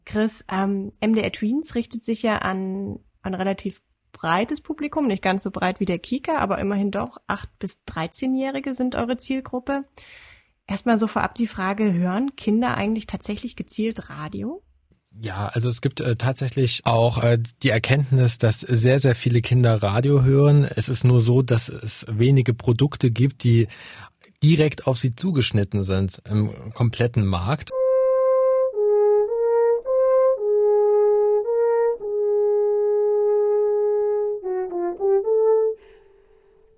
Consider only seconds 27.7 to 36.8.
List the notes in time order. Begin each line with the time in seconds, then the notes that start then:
27.70 C5
28.73 G#4
29.27 A#4
29.84 C5
30.37 G#4
31.44 A#4
32.00 G#4
34.42 F#4
34.70 F4
34.99 G4
35.23 A4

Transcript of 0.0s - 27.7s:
Chris, ähm, MDR Tweens richtet sich ja an, an relativ breites Publikum, nicht ganz so breit wie der Kika, aber immerhin doch. 8- bis 13-Jährige sind eure Zielgruppe. Erstmal so vorab die Frage, hören Kinder eigentlich tatsächlich gezielt Radio? Ja, also es gibt äh, tatsächlich auch äh, die Erkenntnis, dass sehr, sehr viele Kinder Radio hören. Es ist nur so, dass es wenige Produkte gibt, die direkt auf sie zugeschnitten sind im kompletten Markt.